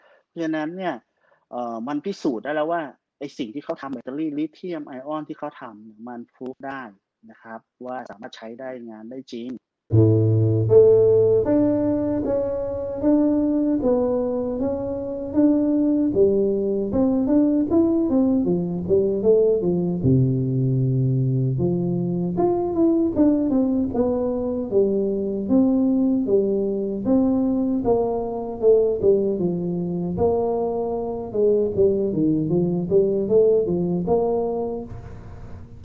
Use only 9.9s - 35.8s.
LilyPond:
\new Staff \with { instrumentName = "tuba" } { \time 4/4 \tempo 4 = 77 a,4 a4 d'4 cis'4 | d'4 b4 cis'4 d'4 | g4 c'8 d'8 e'8 c'8 f8 g8 | a8 f8 c2 f4 |
f'8 e'8 d'8 c'8 b4 g4 | c'4 g4 c'4 ais4 | a8 g8 f4 ais4. gis8 | g8 dis8 f8 g8 a8 f8 ais4 | }